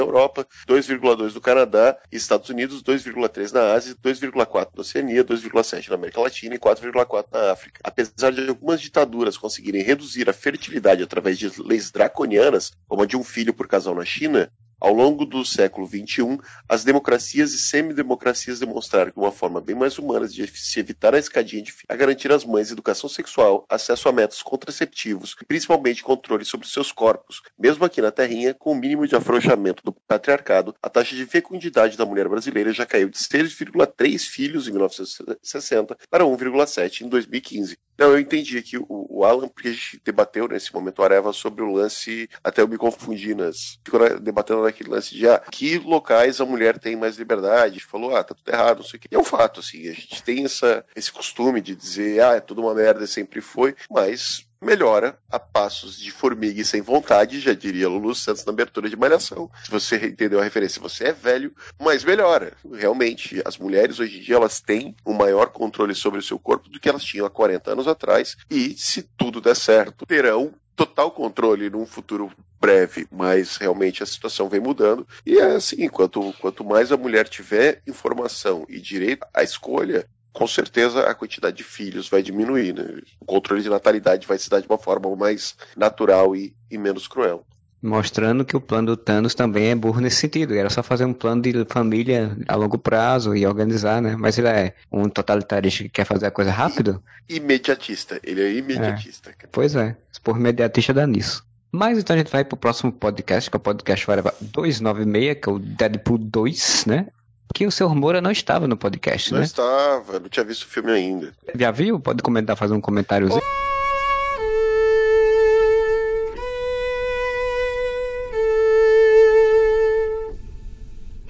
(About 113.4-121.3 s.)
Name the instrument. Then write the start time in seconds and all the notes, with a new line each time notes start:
viola
113.40 C#5
114.37 A4
116.36 B4
118.32 A4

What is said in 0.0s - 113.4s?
Europa, 2,2 no Canadá e Estados Unidos, 2,3 na Ásia, 2,4 na Oceania, 2,7 na América Latina e 4,4 na África. Apesar de algumas ditaduras conseguirem reduzir a fertilidade através de leis draconianas, como a de um filho por casal na China, ao longo do século XXI, as democracias e semidemocracias demonstraram que uma forma bem mais humana de se evitar a escadinha de a garantir às mães educação sexual, acesso a métodos contraceptivos e principalmente controle sobre seus corpos. Mesmo aqui na Terrinha, com o mínimo de afrouxamento do patriarcado, a taxa de fecundidade da mulher brasileira já caiu de 6,3 filhos em 1960 para 1,7 em 2015. Não, eu entendi aqui o, o, Alan, porque a gente debateu nesse momento, o Areva, sobre o lance, até eu me confundi nas. Ficou debatendo naquele lance de ah, que locais a mulher tem mais liberdade. Falou, ah, tá tudo errado, não sei o quê. E é um fato, assim, a gente tem essa, esse costume de dizer, ah, é tudo uma merda, sempre foi, mas melhora a passos de formiga e sem vontade, já diria Lulu Santos na abertura de Malhação. Se você entendeu a referência, você é velho, mas melhora. Realmente, as mulheres hoje em dia elas têm um maior controle sobre o seu corpo do que elas tinham há 40 anos atrás e, se tudo der certo, terão total controle num futuro breve, mas realmente a situação vem mudando. E é assim, quanto, quanto mais a mulher tiver informação e direito à escolha, com certeza a quantidade de filhos vai diminuir, né? O controle de natalidade vai se dar de uma forma mais natural e, e menos cruel. Mostrando que o plano do Thanos também é burro nesse sentido. Era só fazer um plano de família a longo prazo e organizar, né? Mas ele é um totalitarista que quer fazer a coisa rápido. Imediatista. Ele é imediatista. É. Pois é. Por imediatista dá nisso. Mas então a gente vai pro próximo podcast, que é o podcast 296, que é o Deadpool 2, né? que o seu Moura não estava no podcast, não né? Não estava, não tinha visto o filme ainda. Já viu? Pode comentar, fazer um comentáriozinho?